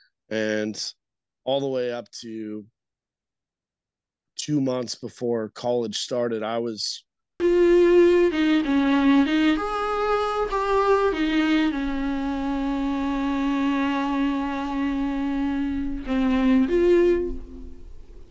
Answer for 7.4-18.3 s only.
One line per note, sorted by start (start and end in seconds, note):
7.40 8.31 F4
8.31 8.62 D#4
8.65 9.26 C#4
9.26 9.56 D#4
9.56 10.49 G#4
10.50 11.12 G4
11.12 11.71 D#4
11.71 16.04 C#4
16.06 16.68 C4
16.68 17.30 F4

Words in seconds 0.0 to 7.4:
and all the way up to two months before college started, I was